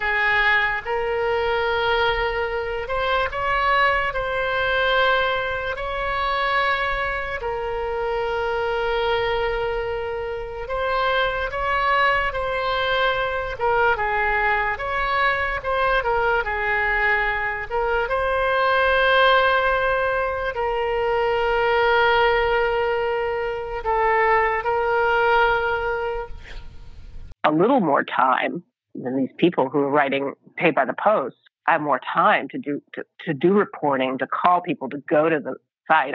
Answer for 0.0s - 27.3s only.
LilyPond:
\new Staff \with { instrumentName = "oboe" } { \time 4/4 \tempo 4 = 73 gis'4 ais'2~ ais'8 c''8 | cis''4 c''2 cis''4~ | cis''4 ais'2.~ | ais'4 c''4 cis''4 c''4~ |
c''8 ais'8 gis'4 cis''4 c''8 ais'8 | gis'4. ais'8 c''2~ | c''4 ais'2.~ | ais'4 a'4 ais'2 | }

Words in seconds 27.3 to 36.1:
a little more time than these people who are writing paid by the post. I have more time to do to, to do reporting, to call people, to go to the site.